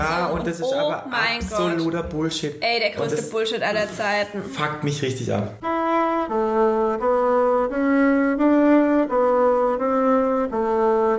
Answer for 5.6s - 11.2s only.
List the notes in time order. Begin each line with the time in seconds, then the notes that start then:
5.62 E4
6.28 A3
6.99 B3
7.69 C#4
8.37 D4
9.09 B3
9.78 C4
10.51 A3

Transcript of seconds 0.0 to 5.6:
Ja, und das ist oh aber absoluter Bullshit. Ey, der größte Bullshit aller Zeiten. Fuckt mich richtig ab.